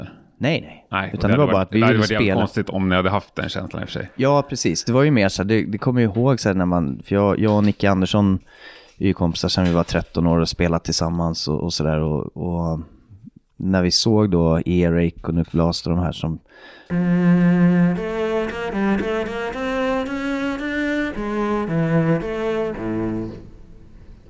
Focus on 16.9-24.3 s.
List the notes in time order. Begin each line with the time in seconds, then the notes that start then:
16.90 F3
17.96 A3
18.50 A#3
18.72 G3
19.00 A3
19.26 A#3
19.54 C4
20.06 C#4
20.59 D4
21.15 G#3
21.67 E3
22.20 A3
22.76 A2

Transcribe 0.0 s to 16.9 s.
Nej, nej. Nej, Utan det, var bara att vi ville spela. Det hade varit konstigt om ni hade haft den känslan i och för sig. Ja, precis. Det var ju mer så här, det, det kommer jag ihåg så här när man, för jag, jag och Nicke Andersson är ju kompisar sedan vi var 13 år och spelat tillsammans och, och sådär. Och, och, när vi såg då Eric och Nuke Blast och de här som